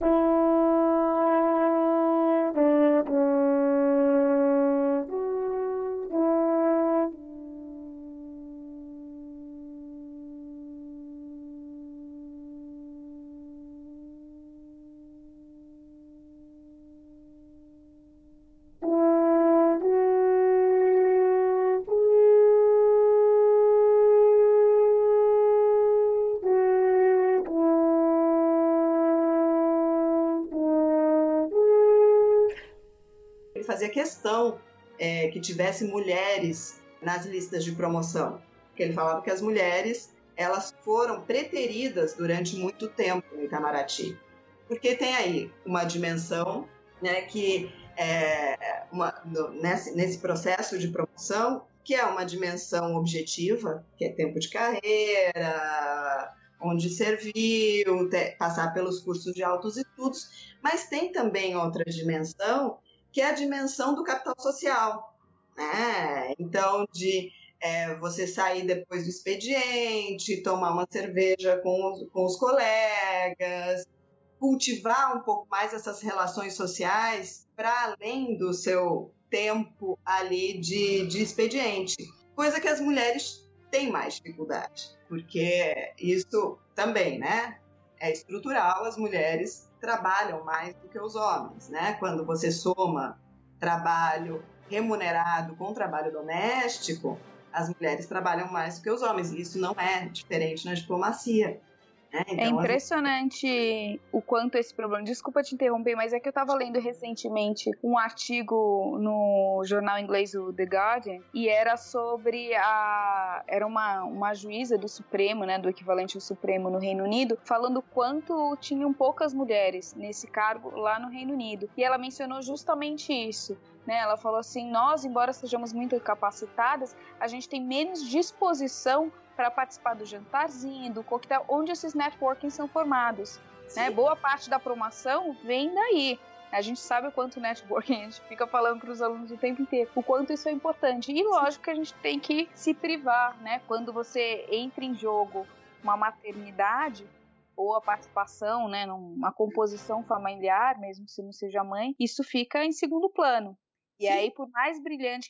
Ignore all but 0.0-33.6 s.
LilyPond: \new Staff \with { instrumentName = "horn" } { \time 4/4 \tempo 4 = 59 e'2~ e'8 d'8 cis'4~ | cis'4 fis'4 e'4 d'4~ | d'1~ | d'1~ |
d'2~ d'8 e'4 fis'8~ | fis'4. gis'2~ gis'8~ | gis'2 fis'4 e'4~ | e'2 dis'4 gis'4 | }